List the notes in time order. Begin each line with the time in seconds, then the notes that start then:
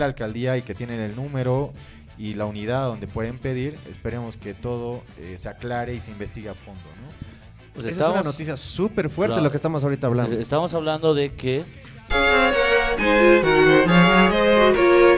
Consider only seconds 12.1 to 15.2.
12.10 C#4 G#4 C#5 F5
12.30 C4
12.53 A#3 A#4 F#5
12.97 G#3 D#4 C5 G#5
13.19 F4
13.41 D#3 F#4 A#4 F#5
13.66 C5
13.85 F3 G#4 C#5 F5
14.07 F#3
14.29 G#3 C5 D#5
14.57 F#4
14.72 A#3 F4 A#4 C#5